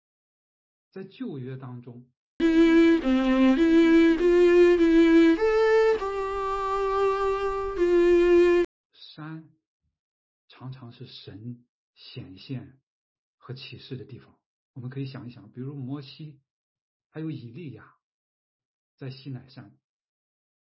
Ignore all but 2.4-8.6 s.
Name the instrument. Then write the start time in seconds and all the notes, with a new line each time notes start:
viola
2.40 E4
3.02 C4
3.57 E4
4.19 F4
4.78 E4
5.37 A4
5.99 G4
7.77 F4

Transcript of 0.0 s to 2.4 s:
在旧约当中，